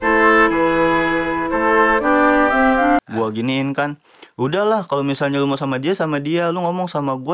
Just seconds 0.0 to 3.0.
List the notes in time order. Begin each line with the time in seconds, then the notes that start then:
0.00 A3 E4 A4 C5
0.49 E3 G#4 B4
1.49 A3 A4 C5
2.00 B3 D4 G4 D5
2.50 C4 E5
2.76 D4 F5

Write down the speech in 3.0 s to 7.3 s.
gua giniin kan. Udahlah kalau misalnya lu mau sama dia sama dia, lu ngomong sama gua